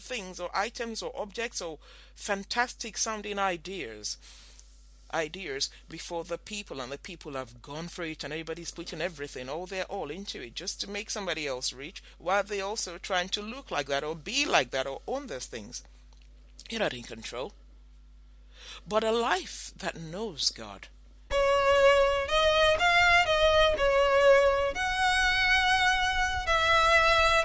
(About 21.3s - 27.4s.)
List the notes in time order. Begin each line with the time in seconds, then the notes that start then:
21.31 C#5
22.27 D#5
22.79 F5
23.25 D#5
23.77 C#5
24.74 F#5
26.46 E5